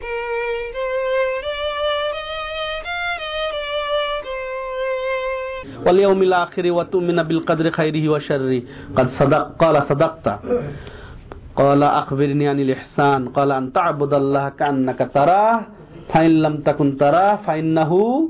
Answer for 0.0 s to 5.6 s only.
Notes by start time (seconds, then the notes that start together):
0.01 A#4
0.73 C5
1.42 D5
2.12 D#5
2.84 F5
3.18 D#5
3.51 D5
4.24 C5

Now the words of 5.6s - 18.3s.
واليوم الآخر وتؤمن بالقدر خيره وشره قد صدق قال صدقت قال أخبرني عن الإحسان قال أن تعبد الله كأنك تراه فإن لم تكن تراه فإنه